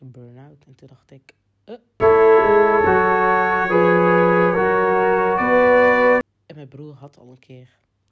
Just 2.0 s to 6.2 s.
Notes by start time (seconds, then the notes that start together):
2.00 A3 E4 A4 C#5
2.42 G#3
2.85 F#3 F#4
3.69 F3 G#4 B4
4.53 F#3 F#4 A#4
5.37 B3 B4 D5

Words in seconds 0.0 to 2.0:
een burn-out. En toen dacht ik, uh.